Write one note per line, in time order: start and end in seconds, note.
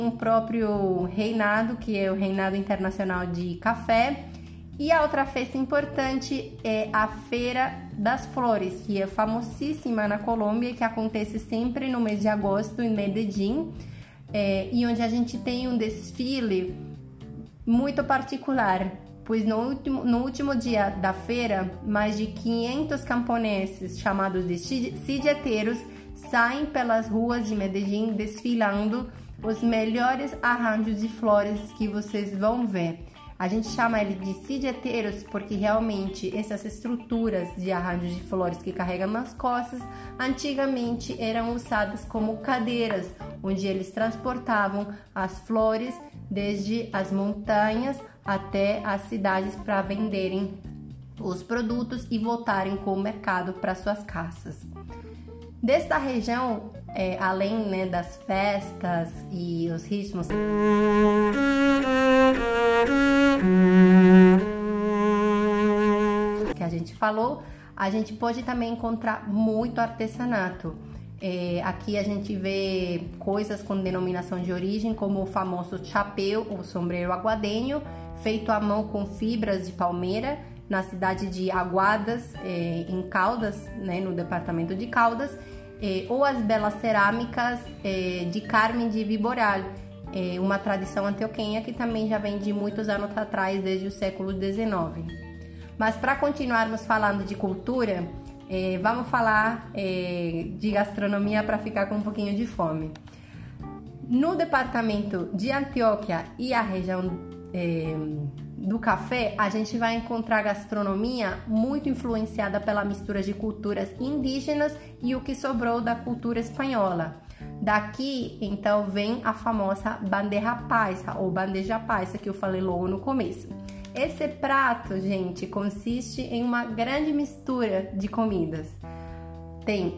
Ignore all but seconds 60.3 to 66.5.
60.30 61.33 G#3
61.33 61.82 C#4
61.82 62.34 C4
62.36 62.87 A#3
62.87 63.38 C#4
63.41 64.39 F#3
64.39 66.46 G#3